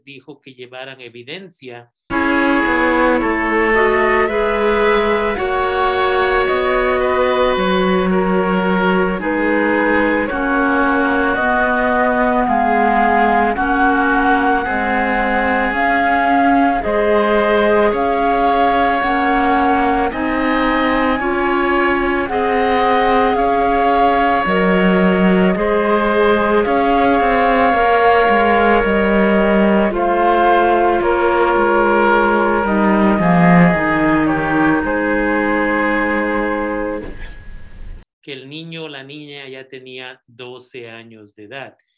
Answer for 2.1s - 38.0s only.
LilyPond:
<<
  \new Staff \with { instrumentName = "flute" } { \time 4/4 \tempo 4 = 55 cis''4. dis''8 e''4 fis''4 | dis''4 cis''4. b'4 cis''8~ | cis''8 dis''4 f''4 fis''4.~ | fis''8 f''4 dis''4 f''4 fis''8~ |
fis''8 gis''2 fis''4 f''8~ | f''8 dis''2 f''4.~ | f''8 dis''4 f''4 cis''4. | dis''4. cis''8 c''2 | }
  \new Staff \with { instrumentName = "oboe" } { \time 4/4 gis'4 a'4 b'4 cis''4~ | cis''8 b'4 ais'4 gis'4 fis'8~ | fis'4. gis'4 fis'4 gis'8~ | gis'4. c''4 cis''4.~ |
cis''8 dis''4 cis''4 dis''4 cis''8~ | cis''4. c''4 cis''4.~ | cis''4. c''4 ais'4.~ | ais'8 gis'4 g'8 gis'2 | }
  \new Staff \with { instrumentName = "clarinet" } { \time 4/4 e'4. fis'8 gis'4 fis'4~ | fis'2~ fis'8 dis'4 cis'8~ | cis'8 b2 cis'4 gis8~ | gis8 cis'4 gis'2 cis'8~ |
cis'8 dis'4 f'4 gis'4.~ | gis'8 ais'4 gis'2 ais'8~ | ais'4. f'2~ f'8 | dis'8 ais8 dis'2. | }
  \new Staff \with { instrumentName = "cello" } { \time 4/4 cis'8 b8 a4 gis4 ais4 | b4 fis4. gis4 ais8~ | ais8 b4 gis4 ais4 c'8~ | c'8 cis'4 gis4 cis'4 ais8~ |
ais8 c'4 cis'4 c'4 cis'8~ | cis'8 fis4 gis4 cis'8 c'8 ais8 | gis8 g4 a4 ais8 gis4 | g8 f8 dis4 gis2 | }
>>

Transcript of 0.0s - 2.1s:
dijo que llevaran evidencia